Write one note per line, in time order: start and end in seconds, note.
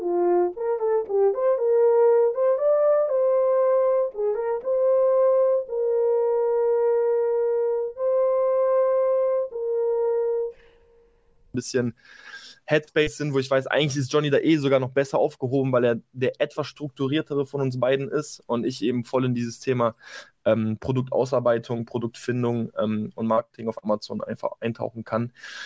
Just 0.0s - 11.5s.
0.00 0.51 F4
0.56 0.79 A#4
0.79 1.05 A4
1.08 1.34 G4
1.34 1.58 C5
1.58 2.34 A#4
2.34 2.58 C5
2.58 3.08 D5
3.08 4.11 C5
4.14 4.34 G#4
4.34 4.60 A#4
4.63 5.66 C5
5.68 7.96 A#4
7.96 9.49 C5
9.51 10.54 A#4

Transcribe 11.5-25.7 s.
bisschen Headspace sind, wo ich weiß, eigentlich ist Johnny da eh sogar noch besser aufgehoben, weil er der etwas strukturiertere von uns beiden ist und ich eben voll in dieses Thema ähm, Produktausarbeitung, Produktfindung ähm, und Marketing auf Amazon einfach eintauchen kann.